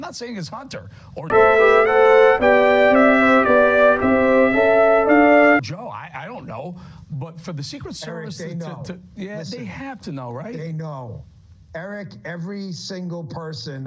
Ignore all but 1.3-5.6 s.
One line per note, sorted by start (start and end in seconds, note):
1.30 2.38 A3
1.30 1.57 A4
1.30 1.58 C5
1.30 1.85 E5
1.58 1.86 G4
1.58 1.85 B4
1.85 2.39 A4
1.85 2.38 C5
1.85 2.39 F#5
2.38 2.90 B3
2.38 4.53 G4
2.38 3.18 D5
2.38 2.94 G5
2.90 3.44 C4
2.90 3.44 E5
3.19 3.46 C5
3.44 4.00 B3
3.44 3.98 D5
3.44 4.00 D5
4.01 4.53 C4
4.01 4.51 C5
4.01 5.08 E5
4.51 5.07 C#4
4.51 5.59 A4
4.51 5.05 E5
5.05 5.59 D4
5.05 5.58 D5
5.05 5.59 F5